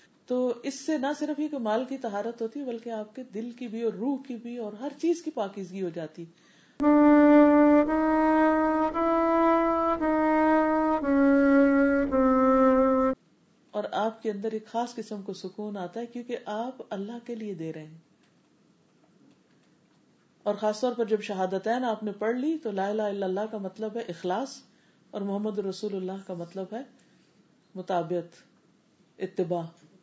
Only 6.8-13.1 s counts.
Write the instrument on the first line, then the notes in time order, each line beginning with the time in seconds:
bassoon
6.80 D4
7.86 D#4
8.93 E4
9.99 D#4
11.01 C#4
12.10 C4